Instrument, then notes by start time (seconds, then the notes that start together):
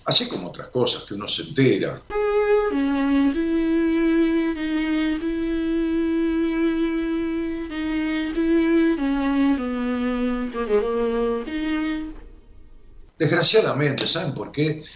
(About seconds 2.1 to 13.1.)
viola
2.10 G#4
2.70 C#4
3.34 E4
4.55 D#4
5.21 E4
7.70 D#4
8.35 E4
8.98 C#4
9.57 B3
10.54 A#3
10.67 G#3
10.81 A#3
11.46 D#4